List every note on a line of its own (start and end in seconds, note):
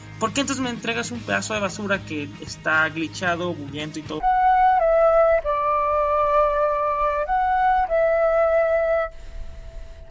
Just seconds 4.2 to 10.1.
4.20 4.79 F#5
4.79 5.41 E5
5.43 7.26 D5
7.26 7.87 F#5
7.88 9.10 E5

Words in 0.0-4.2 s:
¿por qué entonces me entregas un pedazo de basura que está glitchado, bullento y todo